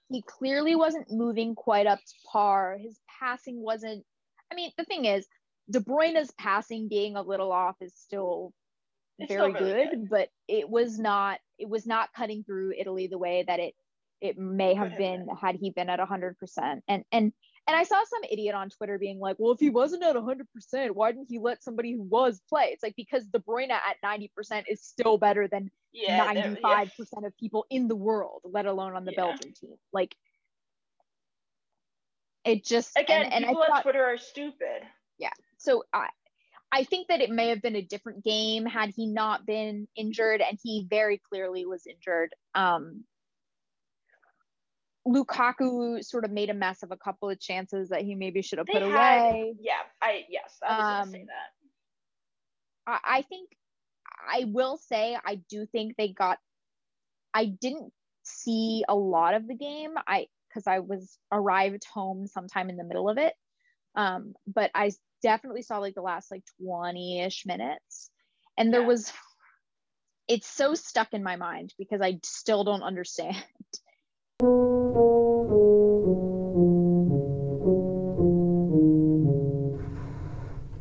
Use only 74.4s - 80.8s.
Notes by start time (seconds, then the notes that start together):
74.40 B3
74.94 A#3
75.49 G#3
76.03 F#3
76.54 F3
77.07 C#3
77.63 F#3
78.17 F3
78.69 D#3
79.22 C#3